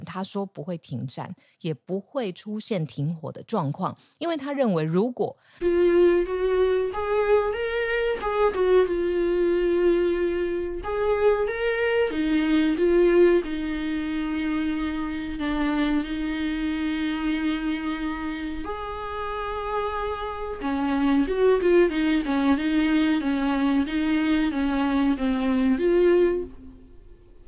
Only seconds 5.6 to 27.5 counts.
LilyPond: \new Staff \with { instrumentName = "viola" } { \time 4/4 \tempo 4 = 92 f'4 fis'4 gis'4 ais'4 | gis'8 fis'8 f'2. | gis'4 ais'4 dis'4 f'4 | dis'2. d'4 |
dis'1 | gis'2. cis'4 | fis'8 f'8 dis'8 cis'8 dis'4 cis'4 | dis'4 cis'4 c'4 f'4 | }